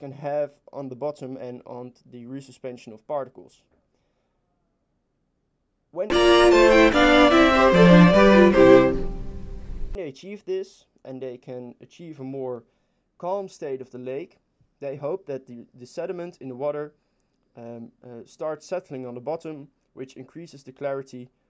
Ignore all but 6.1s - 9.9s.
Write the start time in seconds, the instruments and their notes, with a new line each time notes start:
6.10 cello A#3, viola F4, violin D5 A#5
6.51 cello A3, violin C5 A5
6.70 viola E4, violin G5
6.92 cello B3, viola D4, violin D5 F5
7.30 cello C4, viola E4, violin E5
7.53 viola G4, violin C5
7.72 cello F3, viola A4, violin D5
7.89 viola D4
8.12 cello G3, viola G4, violin B4
8.33 viola F4
8.51 cello C3, viola E4, violin G4 C5